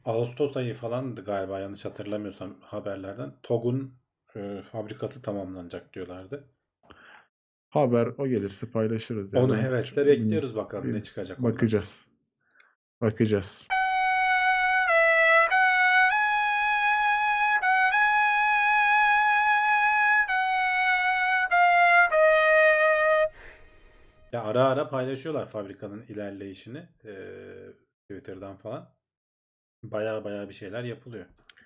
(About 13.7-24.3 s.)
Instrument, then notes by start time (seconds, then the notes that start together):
trumpet
13.70 F#5
14.87 E5
15.50 F#5
16.10 G#5
17.61 F#5
17.91 G#5
20.28 F#5
21.50 F5
22.10 D#5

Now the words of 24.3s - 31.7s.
Ya ara ara paylaşıyorlar fabrikanın ilerleyişini ee, Twitter'dan falan. Baya baya bir şeyler yapılıyor.